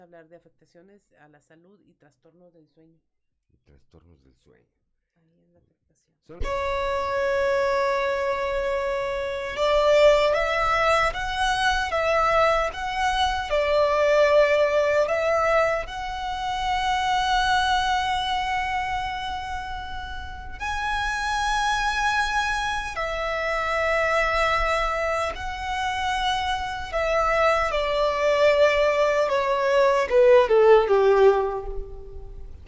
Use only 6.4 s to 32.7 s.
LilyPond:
\new Staff \with { instrumentName = "violin" } { \time 4/4 \tempo 4 = 76 cis''1 | d''4 e''4 fis''4 e''4 | fis''4 d''2 e''4 | fis''1~ |
fis''2 gis''2~ | gis''4 e''2. | fis''2 e''4 d''4~ | d''4 cis''4 b'8 a'8 g'4 | }